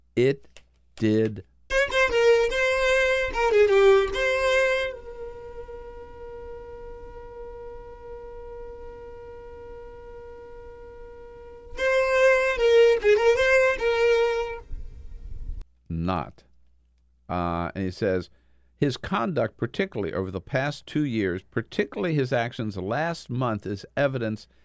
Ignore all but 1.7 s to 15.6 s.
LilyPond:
\new Staff \with { instrumentName = "violin" } { \time 4/4 \tempo 4 = 149 cis''8 c''8 ais'4 c''2 | ais'8 gis'8 g'4 c''2 | ais'1~ | ais'1~ |
ais'1~ | ais'1~ | ais'4 c''2 ais'4 | gis'8 ais'8 c''4 ais'2 | }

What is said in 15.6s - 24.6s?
not. Uh, and he says his conduct, particularly over the past two years, particularly his actions last month, is evidence